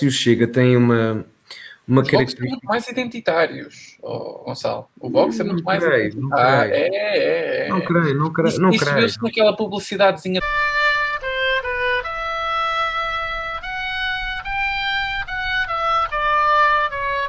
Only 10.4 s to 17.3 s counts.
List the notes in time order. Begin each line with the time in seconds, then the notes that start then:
10.40 D5
11.21 C5
11.63 B4
12.03 E5
13.61 F#5
14.44 G5
15.27 F#5
15.67 E5
16.11 D5
16.90 C#5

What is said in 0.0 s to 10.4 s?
e o Chega têm uma, uma Os característica. são muito mais identitários, oh, Gonçalo. O Vox é muito não mais creio, não Ah, creio. é, é, é. Não creio, não creio. Isso, Não isso viu-se naquela publicidadezinha